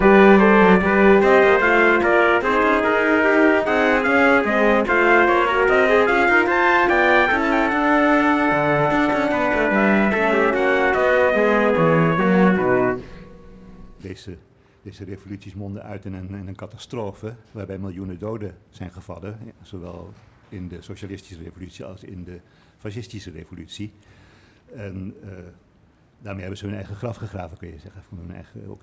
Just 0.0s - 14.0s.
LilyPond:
<<
  \new Staff \with { instrumentName = "trumpet" } { \time 4/4 \tempo 4 = 148 d''2. dis''4 | f''4 d''4 c''4 ais'4~ | ais'4 fis''4 f''4 dis''4 | f''4 cis''4 dis''4 f''4 |
a''4 g''4~ g''16 a''16 g''8 fis''4~ | fis''1 | e''2 fis''4 dis''4~ | dis''4 cis''2 b'4 | }
  \new Staff \with { instrumentName = "trumpet" } { \time 4/4 b'4 c''4 b'4 c''4~ | c''4 ais'4 gis'2 | g'4 gis'2. | c''4. ais'4 gis'4 ais'8 |
c''4 d''4 a'2~ | a'2. b'4~ | b'4 a'8 g'8 fis'2 | gis'2 fis'2 | }
  \new Staff \with { instrumentName = "horn" } { \time 4/4 g'4 a'4 g'2 | f'2 dis'2~ | dis'2 cis'4 c'4 | f'4. fis'4 gis'8 f'4~ |
f'2 e'4 d'4~ | d'1~ | d'4 cis'2 b4~ | b2 ais4 dis'4 | }
  \new Staff \with { instrumentName = "cello" } { \time 4/4 g4. fis8 g4 c'8 ais8 | a4 ais4 c'8 cis'8 dis'4~ | dis'4 c'4 cis'4 gis4 | a4 ais4 c'4 cis'8 dis'8 |
f'4 b4 cis'4 d'4~ | d'4 d4 d'8 cis'8 b8 a8 | g4 a4 ais4 b4 | gis4 e4 fis4 b,4 | }
>>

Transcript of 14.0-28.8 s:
deze, deze revoluties monden uit in een, in een catastrofe waarbij miljoenen doden zijn gevallen, zowel in de socialistische revolutie als in de fascistische revolutie. En uh, daarmee hebben ze hun eigen graf gegraven, kun je zeggen. Van hun eigen, ook